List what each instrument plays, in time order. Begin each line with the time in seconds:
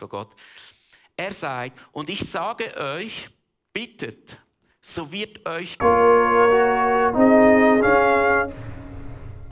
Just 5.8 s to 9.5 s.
5.80 tuba A#3, trombone F4, horn A#4, trumpet C#5
6.50 trombone F#4
7.13 tuba C4, trombone D#4, horn G#4, trumpet D#5
7.81 trombone C#4, tuba C#4, trumpet F5